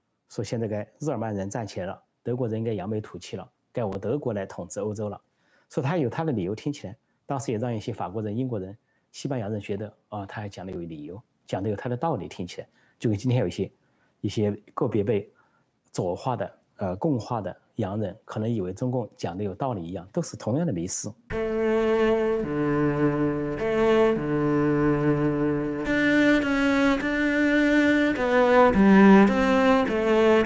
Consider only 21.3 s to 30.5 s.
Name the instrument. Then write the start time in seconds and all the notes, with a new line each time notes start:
cello
21.31 A3
22.43 D3
23.59 A3
24.16 D3
25.85 D4
26.42 C#4
27.01 D4
28.16 B3
28.74 G3
29.28 C4
29.88 A3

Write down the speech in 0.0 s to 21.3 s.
说现在该日耳曼人站起来了，德国人应该扬眉吐气了，该我德国来统治欧洲了。说他有他的理由，听起来当时也让一些法国人、英国人、西班牙人觉得啊，他还讲的有理由，讲的有他的道理，听起来就跟今天有一些一些个别被左化的、呃共化的洋人可能以为中共讲的有道理一样，都是同样的迷失。